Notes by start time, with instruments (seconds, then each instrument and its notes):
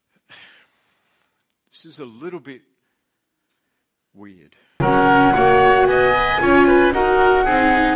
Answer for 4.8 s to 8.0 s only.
4.80 double bass F#3, viola C#4, oboe A#4, flute F#5
5.33 double bass A#3, viola F#4, oboe C#5
5.85 double bass B3, oboe D#5, flute G#5
6.13 viola B4
6.39 double bass C#4, viola F4, oboe C#5
6.67 oboe B4
6.92 double bass D#4, viola F#4, oboe A#4, flute F#5
7.44 double bass C4, viola D#4, oboe G#4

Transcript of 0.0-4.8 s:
This is a little bit weird.